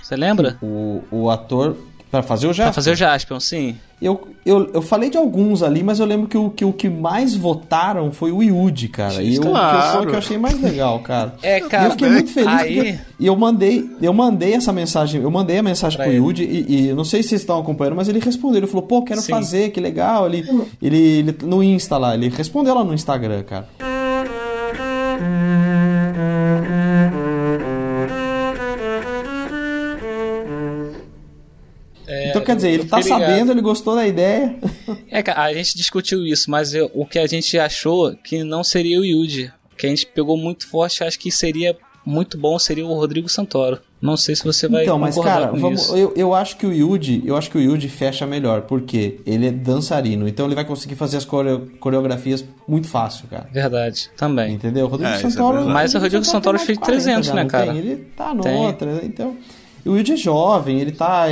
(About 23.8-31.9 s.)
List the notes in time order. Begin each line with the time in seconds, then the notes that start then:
23.80 C4
24.26 A#3
24.77 C4
25.19 F3
26.15 E3
26.67 F3
27.12 D3
27.62 C3
28.08 C4
28.56 B3
28.78 A3
29.03 B3
29.25 C#4
29.49 D4
30.00 A3
30.45 D3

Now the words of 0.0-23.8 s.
Você lembra? O, o ator. Pra fazer o Jaspion? Pra fazer o Jaspion, sim. Eu, eu, eu falei de alguns ali, mas eu lembro que o que, o que mais votaram foi o Yudi, cara. E eu, Claro. que foi o que eu achei mais legal, cara. É, E cara, eu fiquei muito feliz aí- porque e eu mandei, eu mandei essa mensagem, eu mandei a mensagem Pra pro. Yudi e, e eu não sei se vocês estão acompanhando, mas ele respondeu, ele falou: "Pô, quero Sim. fazer, que legal". Ele, ele, ele no Insta lá, ele respondeu lá no Instagram, cara.